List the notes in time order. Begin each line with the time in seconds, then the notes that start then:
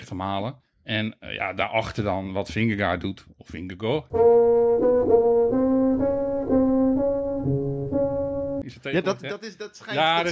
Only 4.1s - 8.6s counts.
4.13 A#3
4.81 B3
5.08 A#3
5.51 C4
5.99 C#4
6.49 C4
6.96 C#4
7.43 C#3
7.91 C#4